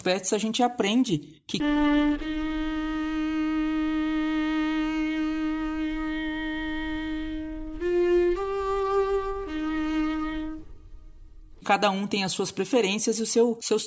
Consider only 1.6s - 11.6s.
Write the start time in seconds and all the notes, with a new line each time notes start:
1.60 D4
2.20 D#4
7.80 F4
8.35 G4
9.47 D#4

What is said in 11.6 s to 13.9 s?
cada um tem as suas preferências e os seu, seus